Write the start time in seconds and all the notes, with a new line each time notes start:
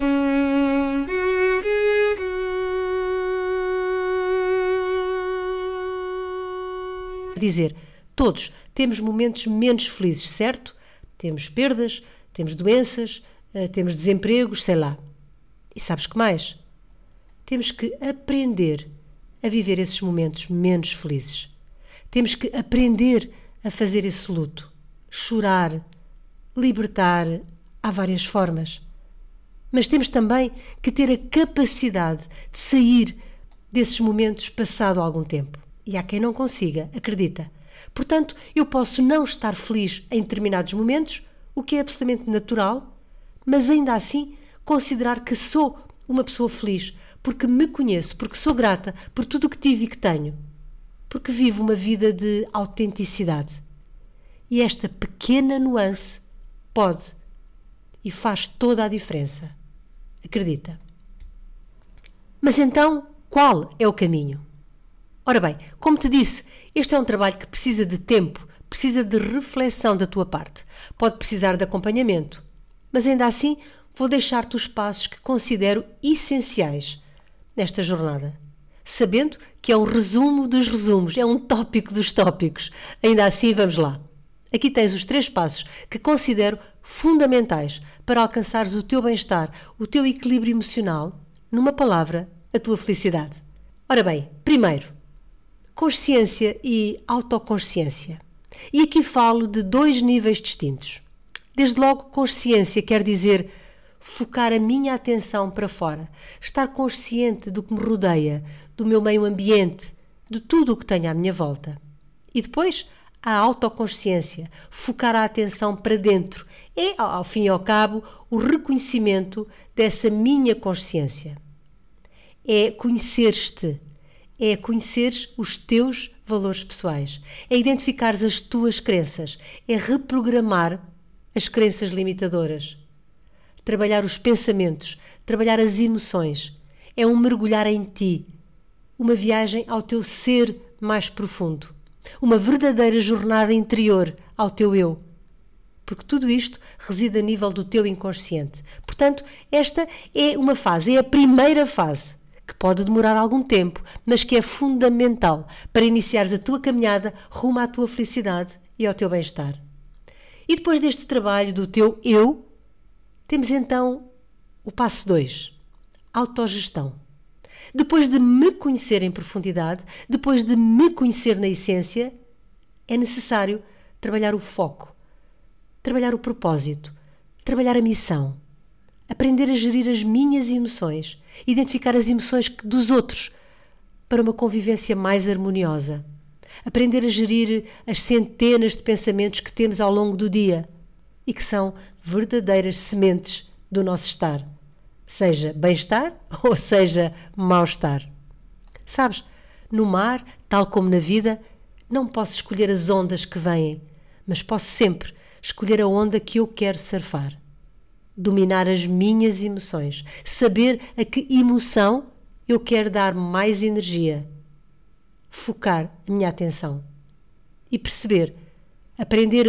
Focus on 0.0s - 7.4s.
0.00 C#4
1.07 F#4
1.62 G#4
2.17 F#4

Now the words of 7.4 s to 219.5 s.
dizer, todos temos momentos menos felizes, certo? Temos perdas, temos doenças, eh, temos desempregos, sei lá. E sabes que mais? Temos que aprender a viver esses momentos menos felizes. Temos que aprender a fazer esse luto, chorar, libertar. Há várias formas. Mas temos também que ter a capacidade de sair desses momentos passado algum tempo. E há quem não consiga, acredita. Portanto, eu posso não estar feliz em determinados momentos, o que é absolutamente natural, mas ainda assim considerar que sou uma pessoa feliz, porque me conheço, porque sou grata por tudo o que tive e que tenho, porque vivo uma vida de autenticidade. E esta pequena nuance pode e faz toda a diferença. Acredita. Mas então, qual é o caminho? Ora bem, como te disse, este é um trabalho que precisa de tempo, precisa de reflexão da tua parte. Pode precisar de acompanhamento, mas ainda assim vou deixar-te os passos que considero essenciais nesta jornada, sabendo que é um resumo dos resumos, é um tópico dos tópicos. Ainda assim, vamos lá. Aqui tens os três passos que considero fundamentais para alcançares o teu bem-estar, o teu equilíbrio emocional, numa palavra, a tua felicidade. Ora bem, primeiro, consciência e autoconsciência. E aqui falo de dois níveis distintos. Desde logo, consciência quer dizer focar a minha atenção para fora, estar consciente do que me rodeia, do meu meio ambiente, de tudo o que tenho à minha volta. E depois, a autoconsciência, focar a atenção para dentro. É, ao fim e ao cabo, o reconhecimento dessa minha consciência. É conhecer-te, é conheceres os teus valores pessoais, é identificares as tuas crenças, é reprogramar as crenças limitadoras. Trabalhar os pensamentos, trabalhar as emoções. É um mergulhar em ti, uma viagem ao teu ser mais profundo, uma verdadeira jornada interior ao teu eu. Porque tudo isto reside a nível do teu inconsciente. Portanto, esta é uma fase, é a primeira fase, que pode demorar algum tempo, mas que é fundamental para iniciares a tua caminhada rumo à tua felicidade e ao teu bem-estar. E depois deste trabalho do teu eu, temos então o passo 2, autogestão. Depois de me conhecer em profundidade, depois de me conhecer na essência, é necessário trabalhar o foco, trabalhar o propósito, trabalhar a missão, aprender a gerir as minhas emoções, identificar as emoções dos outros para uma convivência mais harmoniosa, aprender a gerir as centenas de pensamentos que temos ao longo do dia e que são verdadeiras sementes do nosso estar, seja bem-estar ou seja mal-estar. Sabes, no mar, tal como na vida, não posso escolher as ondas que vêm, mas posso sempre escolher a onda que eu quero surfar. Dominar as minhas emoções, saber a que emoção eu quero dar mais energia, focar a minha atenção e perceber, aprender